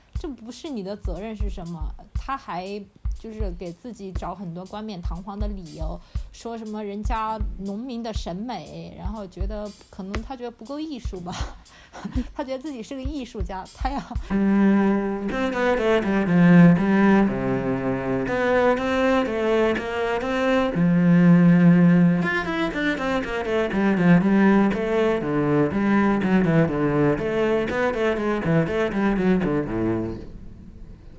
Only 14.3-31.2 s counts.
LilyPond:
\new Staff \with { instrumentName = "cello" } { \time 4/4 \tempo 4 = 121 g2 c'8 b8 a8 g8 | f4 g4 c2 | b4 c'4 a4 ais4 | c'4 f2. |
f'8 e'8 d'8 c'8 ais8 a8 g8 f8 | g4 a4 d4 g4 | fis8 e8 d4 a4 b8 a8 | gis8 e8 a8 g8 fis8 d8 a,4 | }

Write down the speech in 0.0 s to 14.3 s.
这不是你的责任是什么？他还就是给自己找很多冠冕堂皇的理由，说什么人家农民的审美，然后觉得可能他觉得不够艺术吧，他觉得自己是个艺术家，他要